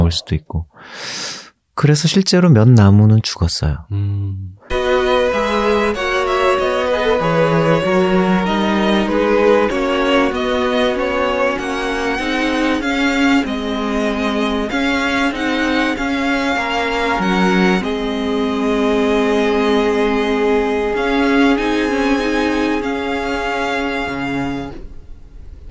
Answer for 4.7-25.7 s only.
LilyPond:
<<
  \new Staff \with { instrumentName = "violin" } { \time 4/4 \tempo 4 = 96 dis''4 e''4 fis''8 e''8 dis''4 | cis''2 dis''4 b'4 | cis''4 dis''4 cis''4 fis''4~ | fis''4 f''4 dis''2 |
f''4 fis''4 f''2 | fis''4 dis''2.~ | dis''2 f''4 gis''4~ | gis''4 f''2. | }
  \new Staff \with { instrumentName = "violin" } { \time 4/4 b'2 cis''4. b'8~ | b'4 ais'2 gis'4 | fis'1 | gis'1~ |
gis'2. ais'4~ | ais'4 gis'2.~ | gis'1~ | gis'1 | }
  \new Staff \with { instrumentName = "viola" } { \time 4/4 fis'4 gis'4 fis'4. gis'16 a'16 | gis'4 fis'4 dis'2 | cis'4 b4 cis'2 | dis'4 cis'4 c'2 |
cis'4 dis'4 cis'2~ | cis'4 c'2.~ | c'2 cis'4 dis'8 cis'8 | dis'4 cis'2. | }
  \new Staff \with { instrumentName = "cello" } { \time 4/4 b4 gis4 ais4 b4 | e4 fis4 g4 gis4 | ais4 b2 ais4 | c'4 cis'4 gis2 |
cis'4 c'4 cis'4 ais4 | fis4 gis2.~ | gis2 cis'4 c'4~ | c'4 cis'2 cis4 | }
>>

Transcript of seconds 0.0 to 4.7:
올 수도 있고. 그래서 실제로 몇 나무는 죽었어요. 음,